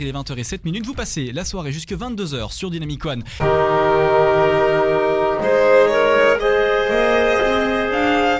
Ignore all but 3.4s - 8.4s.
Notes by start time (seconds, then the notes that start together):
3.40 D#3 D#4 G4 A#4
5.40 G#3 G#4 C5
5.87 A#4 C#5
6.39 G#4 C5 D#5
6.90 A#3
7.41 C4
7.90 D4 F5